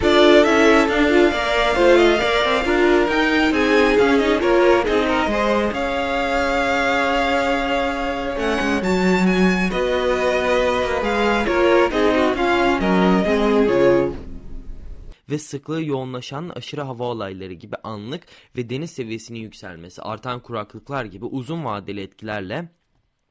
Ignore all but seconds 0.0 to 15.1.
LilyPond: <<
  \new Staff \with { instrumentName = "violin" } { \time 4/4 \tempo 4 = 136 d''4 e''4 f''2~ | f''2. g''4 | gis''4 f''8 dis''8 cis''4 dis''4~ | dis''4 f''2.~ |
f''2. fis''4 | a''4 gis''4 dis''2~ | dis''4 f''4 cis''4 dis''4 | f''4 dis''2 cis''4 | }
  \new Staff \with { instrumentName = "violin" } { \time 4/4 a'2. d''4 | c''8 dis''8 d''4 ais'2 | gis'2 ais'4 gis'8 ais'8 | c''4 cis''2.~ |
cis''1~ | cis''2 b'2~ | b'2 ais'4 gis'8 fis'8 | f'4 ais'4 gis'2 | }
  \new Staff \with { instrumentName = "viola" } { \time 4/4 f'4 e'4 d'8 f'8 ais'4 | f'4 ais'4 f'4 dis'4~ | dis'4 cis'8 dis'8 f'4 dis'4 | gis'1~ |
gis'2. cis'4 | fis'1~ | fis'4 gis'4 f'4 dis'4 | cis'2 c'4 f'4 | }
  \new Staff \with { instrumentName = "cello" } { \time 4/4 d'4 cis'4 d'4 ais4 | a4 ais8 c'8 d'4 dis'4 | c'4 cis'4 ais4 c'4 | gis4 cis'2.~ |
cis'2. a8 gis8 | fis2 b2~ | b8 ais8 gis4 ais4 c'4 | cis'4 fis4 gis4 cis4 | }
>>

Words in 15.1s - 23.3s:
ve sıklığı yoğunlaşan aşırı hava olayları gibi anlık ve deniz seviyesinin yükselmesi, artan kuraklıklar gibi uzun vadeli etkilerle